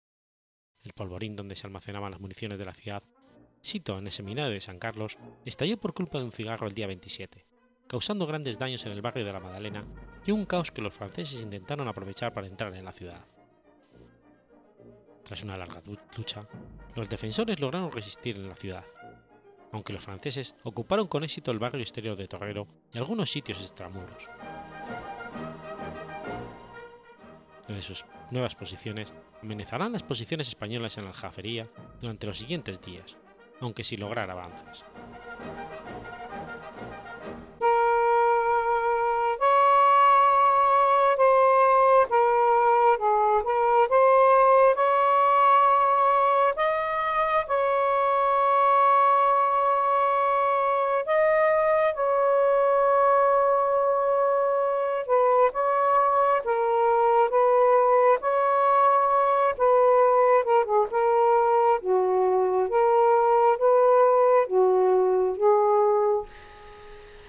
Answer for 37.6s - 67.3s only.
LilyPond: \new Staff \with { instrumentName = "saxophone" } { \time 4/4 \tempo 4 = 67 ais'2 cis''2 | c''4 ais'4 gis'8 ais'8 c''4 | cis''2 dis''4 cis''4~ | cis''2. dis''4 |
cis''2.~ cis''8 b'8 | cis''4 ais'4 b'4 cis''4~ | cis''8 b'4 ais'16 gis'16 ais'4 fis'4 | ais'4 b'4 fis'4 gis'4 | }